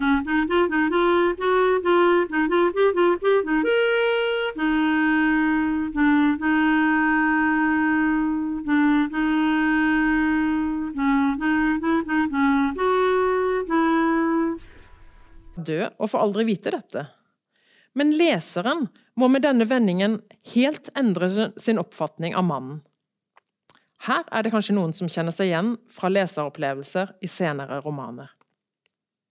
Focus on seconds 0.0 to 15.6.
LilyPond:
\new Staff \with { instrumentName = "clarinet" } { \time 4/4 \tempo 4 = 132 cis'8 dis'8 f'8 dis'8 f'4 fis'4 | f'4 dis'8 f'8 g'8 f'8 g'8 dis'8 | ais'2 dis'2~ | dis'4 d'4 dis'2~ |
dis'2. d'4 | dis'1 | cis'4 dis'4 e'8 dis'8 cis'4 | fis'2 e'2 | }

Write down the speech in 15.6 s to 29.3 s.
død og får aldri vite dette. Men leseren må med denne vendingen helt endre sin oppfatning av mannen. Her er det kanskje noen som kjenner seg igjen fra leseropplevelser i senere romaner.